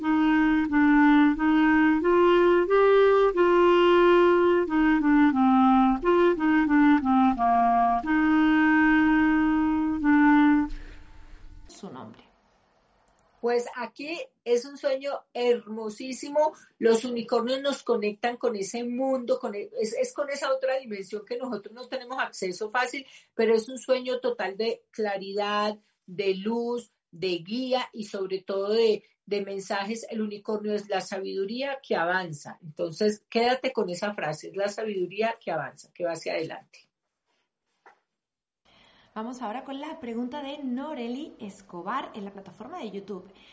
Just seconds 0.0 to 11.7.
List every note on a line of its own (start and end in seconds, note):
0.00 0.67 D#4
0.68 1.35 D4
1.35 2.01 D#4
2.01 2.66 F4
2.66 3.33 G4
3.34 4.67 F4
4.67 5.00 D#4
5.00 5.31 D4
5.31 5.98 C4
6.02 6.35 F4
6.36 6.66 D#4
6.66 7.00 D4
7.01 7.35 C4
7.35 8.02 A#3
8.03 10.00 D#4
10.00 10.66 D4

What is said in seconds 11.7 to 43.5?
su nombre. Pues aquí es un sueño hermosísimo. Los unicornios nos conectan con ese mundo, con e, es, con esa otra dimensión que nosotros no tenemos acceso fácil, pero es un sueño total de claridad, de luz, de guía y sobre todo de, de mensajes. El unicornio es la sabiduría que avanza. Entonces, quédate con esa frase, es la sabiduría que avanza, que va hacia adelante. Vamos ahora con la pregunta de Noreli Escobar en la plataforma de YouTube.